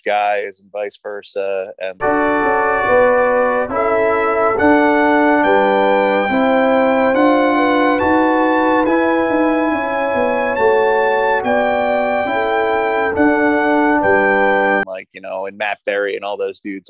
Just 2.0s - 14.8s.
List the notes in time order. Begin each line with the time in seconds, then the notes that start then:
2.00 D4 F#4 A4 D5
2.43 C#4
2.85 B3 B4
3.68 C#4 E4 A4
3.74 E5
4.57 D4 F#5
5.43 G3 B4 G5
6.29 C4 E4 C5
7.14 D4 F4 F#5
7.56 B4
7.99 D#4 F#4 A5
8.85 E4 G#5
9.29 D#4
9.71 C#4 C#5
10.14 B3
10.55 A3 F#4 A5
11.43 B3 D5 G5
12.25 C#4 E4
12.32 A4
13.12 D4 F#5
14.00 G3 B4 G5